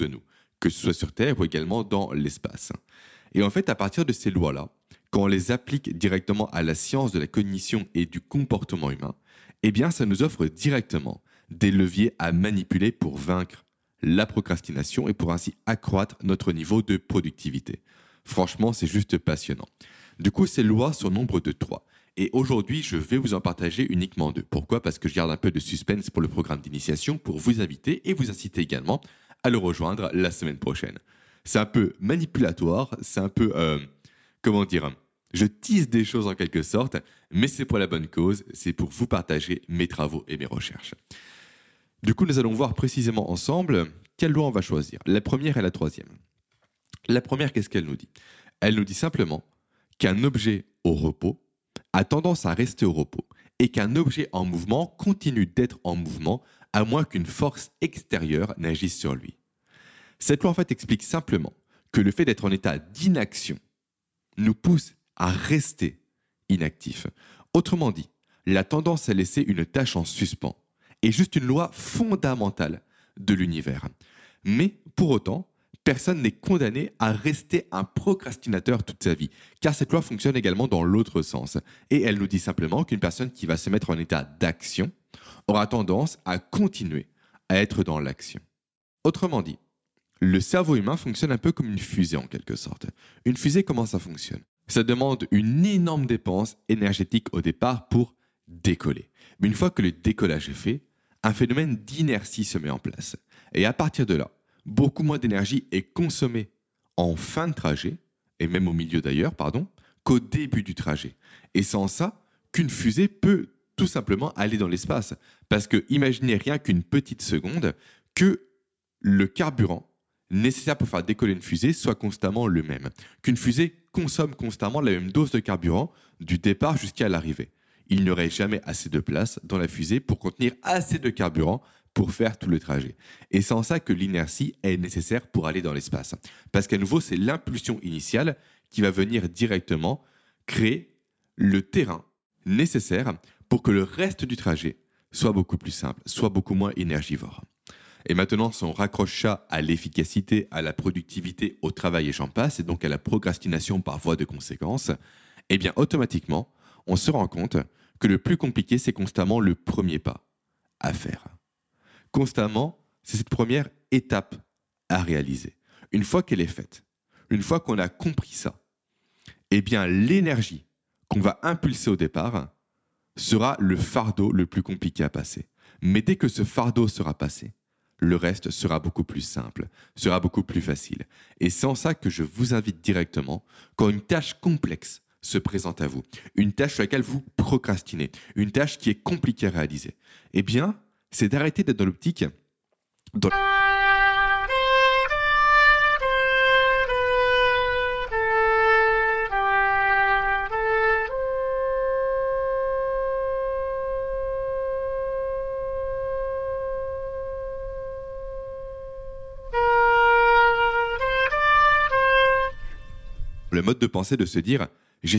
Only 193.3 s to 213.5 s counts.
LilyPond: \new Staff \with { instrumentName = "oboe" } { \time 4/4 \tempo 4 = 100 g'2 c''4 d''4~ | d''8 c''4. b'2 | a'2 g'2 | a'4 c''2.~ |
c''1~ | c''1~ | c''2. ais'4~ | ais'4. c''8 d''4 c''4 | }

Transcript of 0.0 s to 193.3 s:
de nous, que ce soit sur Terre ou également dans l'espace. Et en fait, à partir de ces lois-là, quand on les applique directement à la science de la cognition et du comportement humain, eh bien, ça nous offre directement des leviers à manipuler pour vaincre la procrastination et pour ainsi accroître notre niveau de productivité. Franchement, c'est juste passionnant. Du coup, ces lois sont nombre de trois. Et aujourd'hui, je vais vous en partager uniquement deux. Pourquoi? Parce que je garde un peu de suspense pour le programme d'initiation pour vous inviter et vous inciter également à le rejoindre la semaine prochaine. C'est un peu manipulatoire, c'est un peu... Euh, comment dire Je tease des choses en quelque sorte, mais c'est pour la bonne cause, c'est pour vous partager mes travaux et mes recherches. Du coup, nous allons voir précisément ensemble quelle loi on va choisir, la première et la troisième. La première, qu'est-ce qu'elle nous dit? Elle nous dit simplement qu'un objet au repos a tendance à rester au repos et qu'un objet en mouvement continue d'être en mouvement à moins qu'une force extérieure n'agisse sur lui. Cette loi en fait explique simplement que le fait d'être en état d'inaction nous pousse à rester inactif. Autrement dit, la tendance à laisser une tâche en suspens est juste une loi fondamentale de l'univers. Mais pour autant, personne n'est condamné à rester un procrastinateur toute sa vie, car cette loi fonctionne également dans l'autre sens. Et elle nous dit simplement qu'une personne qui va se mettre en état d'action aura tendance à continuer à être dans l'action. Autrement dit, le cerveau humain fonctionne un peu comme une fusée en quelque sorte. Une fusée, comment ça fonctionne? Ça demande une énorme dépense énergétique au départ pour décoller. Mais une fois que le décollage est fait, un phénomène d'inertie se met en place. Et à partir de là, beaucoup moins d'énergie est consommée en fin de trajet, et même au milieu d'ailleurs, pardon, qu'au début du trajet. Et sans ça, qu'une fusée peut tout simplement aller dans l'espace. Parce que imaginez rien qu'une petite seconde que le carburant nécessaire pour faire décoller une fusée soit constamment le même. Qu'une fusée consomme constamment la même dose de carburant du départ jusqu'à l'arrivée. Il n'y aurait jamais assez de place dans la fusée pour contenir assez de carburant pour faire tout le trajet. Et c'est en ça que l'inertie est nécessaire pour aller dans l'espace. Parce qu'à nouveau, c'est l'impulsion initiale qui va venir directement créer le terrain nécessaire pour que le reste du trajet soit beaucoup plus simple, soit beaucoup moins énergivore. Et maintenant, si on raccroche ça à l'efficacité, à la productivité, au travail et j'en passe, et donc à la procrastination par voie de conséquence, eh bien automatiquement, on se rend compte que le plus compliqué, c'est constamment le premier pas à faire. Constamment, c'est cette première étape à réaliser. Une fois qu'elle est faite, une fois qu'on a compris ça, eh bien l'énergie qu'on va impulser au départ sera le fardeau le plus compliqué à passer. Mais dès que ce fardeau sera passé, le reste sera beaucoup plus simple, sera beaucoup plus facile. Et c'est en ça que je vous invite directement, quand une tâche complexe se présente à vous, une tâche sur laquelle vous procrastinez, une tâche qui est compliquée à réaliser, eh bien, c'est d'arrêter d'être dans l'optique, dans